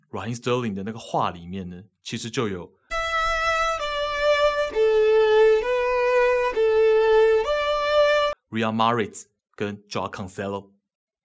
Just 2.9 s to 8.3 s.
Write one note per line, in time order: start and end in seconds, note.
2.90 3.79 E5
3.79 4.70 D5
4.73 5.62 A4
5.62 6.53 B4
6.54 7.44 A4
7.44 8.33 D5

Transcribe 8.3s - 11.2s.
Riyad Mahrez 跟 j o a Cancelo，